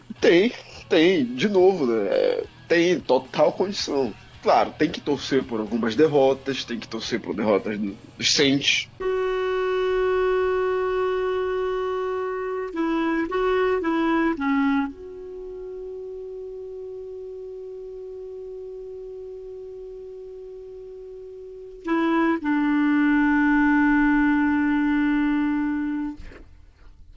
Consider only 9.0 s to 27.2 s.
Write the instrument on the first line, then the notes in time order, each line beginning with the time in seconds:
clarinet
9.00 F#4
12.73 E4
13.29 F#4
13.81 E4
14.37 C#4
14.87 F#4
21.84 E4
22.41 D4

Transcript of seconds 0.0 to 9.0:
Tem, tem, de novo, né? É, tem total condição. Claro, tem que torcer por algumas derrotas, tem que torcer por derrotas do, dos Saints,